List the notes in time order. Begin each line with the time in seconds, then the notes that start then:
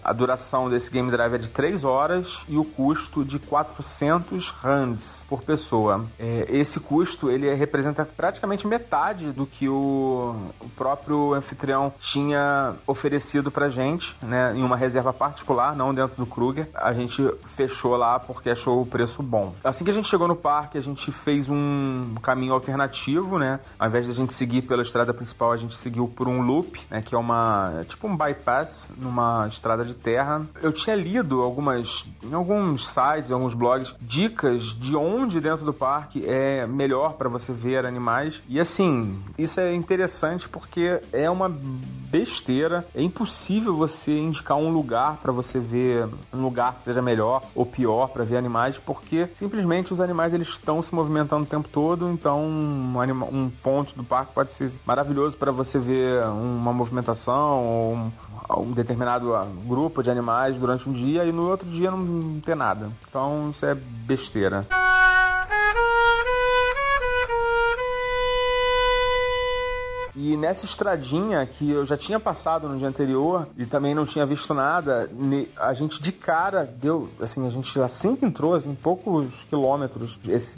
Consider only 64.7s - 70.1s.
64.70 F#4
65.49 G#4
65.74 A#4
66.24 B4
66.74 C#5
67.00 B4
67.28 A#4
67.77 B4